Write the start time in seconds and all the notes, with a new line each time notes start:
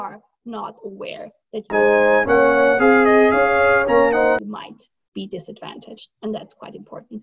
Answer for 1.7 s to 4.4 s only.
1.70 G#3 D#4 C5 G#5
2.24 A#3 C#4 C#5 F#5
2.79 C4 G#4 F5
3.05 D#5
3.31 C#4 C#5 F5
3.85 A#3 C#4 A#5
4.12 D#4 C5 F#5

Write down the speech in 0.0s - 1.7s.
are not aware that